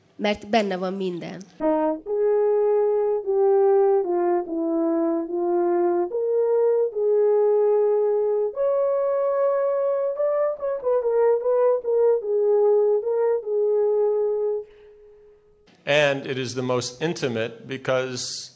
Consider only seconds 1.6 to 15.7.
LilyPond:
\new Staff \with { instrumentName = "horn" } { \time 4/4 \tempo 4 = 147 dis'4 gis'2. | g'2 f'4 e'4~ | e'4 f'2 ais'4~ | ais'4 gis'2.~ |
gis'4 cis''2.~ | cis''4 d''4 cis''8 b'8 ais'4 | b'4 ais'4 gis'2 | ais'4 gis'2. | }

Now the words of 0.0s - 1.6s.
mert benne van minden.